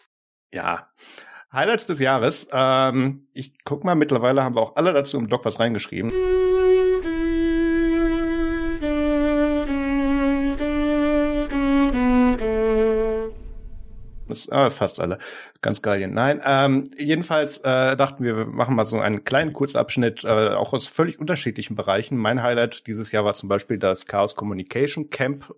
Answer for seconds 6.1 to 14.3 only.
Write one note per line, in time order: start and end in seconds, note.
6.10 7.00 F#4
7.03 8.81 E4
8.81 9.67 D4
9.67 10.56 C#4
10.59 11.48 D4
11.51 11.92 C#4
11.92 12.37 B3
12.39 13.29 A3